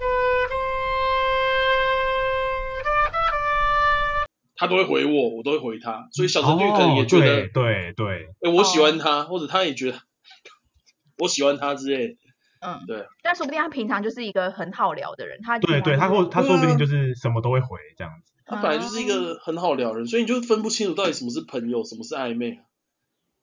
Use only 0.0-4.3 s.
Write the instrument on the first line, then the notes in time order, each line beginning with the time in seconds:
oboe
0.00 B4
0.49 C5
2.84 D5
3.12 E5
3.31 D5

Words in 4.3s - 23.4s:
他都会回我，我都会回他，所以小泽定宇可能也觉得，哦、对对对，哎、我喜欢他，或者他也觉得我喜欢他之类的。嗯，对。但说不定他平常就是一个很好聊的人，他对对，他或他说不定就是什么都会回这样子。他本来就是一个很好聊的人，所以你就分不清楚到底什么是朋友，什么是暧昧啊。